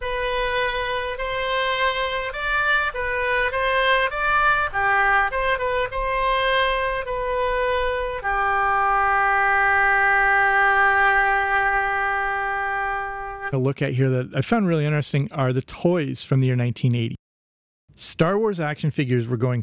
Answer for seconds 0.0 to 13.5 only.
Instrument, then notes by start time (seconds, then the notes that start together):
oboe
0.01 B4
1.18 C5
2.32 D5
2.94 B4
3.51 C5
4.10 D5
4.73 G4
5.30 C5
5.58 B4
5.91 C5
7.05 B4
8.22 G4